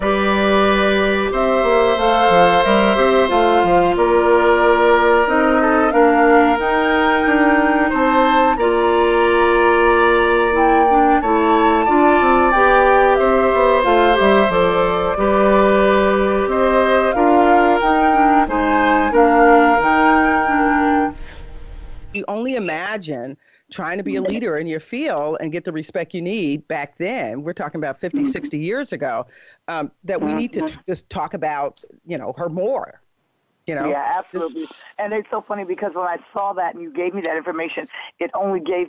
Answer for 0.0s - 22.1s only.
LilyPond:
<<
  \new Staff \with { instrumentName = "flute" } { \time 4/4 \tempo 4 = 91 d''2 e''4 f''4 | e''4 f''4 d''2 | dis''4 f''4 g''2 | a''4 ais''2. |
g''4 a''2 g''4 | e''4 f''8 e''8 d''2~ | d''4 dis''4 f''4 g''4 | gis''4 f''4 g''2 | }
  \new Staff \with { instrumentName = "oboe" } { \time 4/4 b'2 c''2~ | c''2 ais'2~ | ais'8 a'8 ais'2. | c''4 d''2.~ |
d''4 cis''4 d''2 | c''2. b'4~ | b'4 c''4 ais'2 | c''4 ais'2. | }
  \new Staff \with { instrumentName = "clarinet" } { \time 4/4 g'2. a'4 | ais'8 g'8 f'2. | dis'4 d'4 dis'2~ | dis'4 f'2. |
e'8 d'8 e'4 f'4 g'4~ | g'4 f'8 g'8 a'4 g'4~ | g'2 f'4 dis'8 d'8 | dis'4 d'4 dis'4 d'4 | }
  \new Staff \with { instrumentName = "bassoon" } { \time 4/4 g2 c'8 ais8 a8 f8 | g8 c'8 a8 f8 ais2 | c'4 ais4 dis'4 d'4 | c'4 ais2.~ |
ais4 a4 d'8 c'8 b4 | c'8 b8 a8 g8 f4 g4~ | g4 c'4 d'4 dis'4 | gis4 ais4 dis2 | }
>>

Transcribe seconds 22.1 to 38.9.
you only imagine trying to be a leader in your field and get the respect you need back then? We're talking about 50, mm-hmm. 60 years ago. Um, that we need to t- just talk about, you know, her more. You know? Yeah, absolutely. And it's so funny because when I saw that and you gave me that information, it only gave